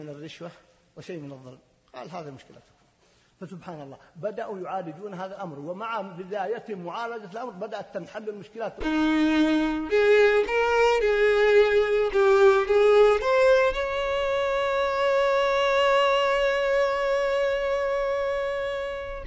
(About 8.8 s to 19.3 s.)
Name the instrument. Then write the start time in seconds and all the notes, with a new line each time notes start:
violin
8.82 D#4
9.89 G#4
10.47 A#4
11.00 G#4
12.12 G4
12.67 G#4
13.21 C5
13.73 C#5